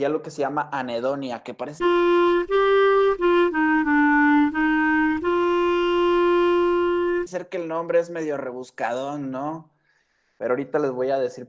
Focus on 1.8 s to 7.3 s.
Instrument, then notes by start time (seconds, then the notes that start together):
clarinet
1.80 F4
2.48 G4
3.18 F4
3.50 D#4
3.84 D4
4.51 D#4
5.21 F4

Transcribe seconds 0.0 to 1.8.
algo que se llama anedonia, que parece